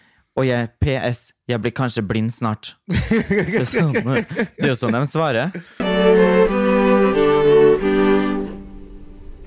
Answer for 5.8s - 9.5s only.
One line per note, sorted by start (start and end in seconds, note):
5.80 6.45 F#3
5.80 6.50 A3
5.80 6.47 A4
5.80 6.15 D5
6.15 6.48 C5
6.46 7.11 G3
6.46 7.00 B3
6.46 7.45 G4
6.46 7.14 B4
7.01 7.14 C4
7.12 7.77 D3
7.12 7.44 D4
7.12 7.79 A4
7.44 7.77 A3
7.44 7.80 F#4
7.79 8.45 G3
7.79 8.46 B3
7.79 8.47 D4
7.79 8.45 G4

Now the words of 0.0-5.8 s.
Og jeg, PS, jeg blir kanskje blind snart. Det er, sånn, det er jo sånn de svarer.